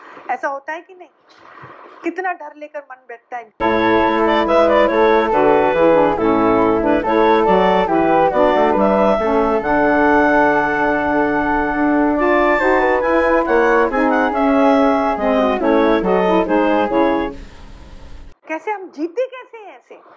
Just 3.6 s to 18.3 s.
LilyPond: <<
  \new Staff \with { instrumentName = "clarinet" } { \time 4/4 \tempo 4 = 140 cis''4. d''8 e''8 d''8 cis''4 | b'2 a'4. b'8 | cis''4 d''4 b'4 d''4 | e''2 fis''2~ |
fis''1 | a''2 gis''4 fis''4 | gis''8 fis''8 e''2 dis''4 | cis''4 dis''4 c''4 cis''4 | }
  \new Staff \with { instrumentName = "flute" } { \time 4/4 a'2 b'4 a'4~ | a'4 gis'4 e'2 | a'2 g'4 fis'4 | b'4 a'2.~ |
a'1 | d''4 c''8 b'4. cis''4 | gis'2.~ gis'8 fis'8 | e'4 a'4 gis'2 | }
  \new Staff \with { instrumentName = "saxophone" } { \time 4/4 e'1 | fis'4 e'8 d'8 cis'4. d'8 | e'4 fis'4 e'4 d'4~ | d'4 cis'4 d'2~ |
d'1 | f'4 fis'4 e'2 | dis'4 cis'2 c'4 | cis'4 fis'8 e'8 dis'4 e'4 | }
  \new Staff \with { instrumentName = "bassoon" } { \time 4/4 a,4 a4 gis4 a4 | d4 e4 a,2 | a4 fis4 e4 b8 a8 | g4 a4 d2~ |
d2. d'4~ | d'4 dis'4 e'4 ais4 | c'4 cis'2 gis4 | a4 fis4 gis4 cis4 | }
>>